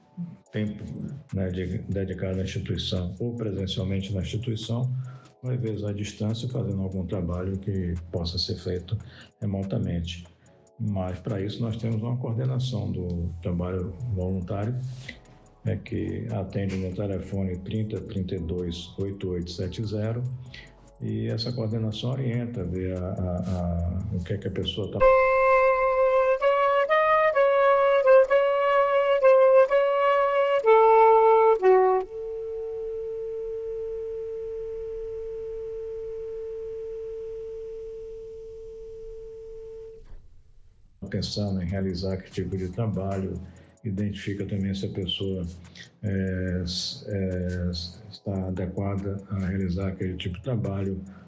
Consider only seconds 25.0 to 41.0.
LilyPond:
\new Staff \with { instrumentName = "saxophone" } { \time 4/4 \tempo 4 = 128 c''2. cis''4 | dis''4 cis''4. c''8 cis''4~ | cis''4 c''4 cis''2 | a'2 fis'4 a'4~ |
a'1~ | a'1~ | a'1~ | a'1 | }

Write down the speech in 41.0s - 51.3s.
pensando em realizar, que tipo de trabalho, identifica também se a pessoa é, é, está adequada a realizar aquele tipo de trabalho,